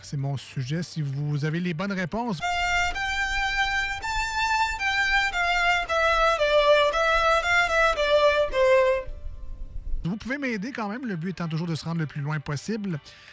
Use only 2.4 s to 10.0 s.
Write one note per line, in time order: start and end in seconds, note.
2.40 2.93 F5
2.94 4.00 G5
4.02 4.78 A5
4.78 5.32 G5
5.32 5.85 F5
5.88 6.38 E5
6.38 6.91 D5
6.93 7.42 E5
7.42 7.69 F5
7.69 7.95 E5
7.96 8.49 D5
8.52 9.05 C5